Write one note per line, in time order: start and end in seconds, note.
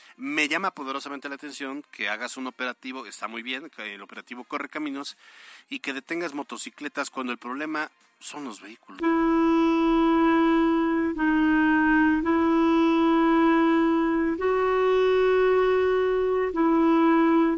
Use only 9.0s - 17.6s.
9.00 11.14 E4
11.14 12.21 D#4
12.22 14.36 E4
14.38 16.52 F#4
16.52 17.57 E4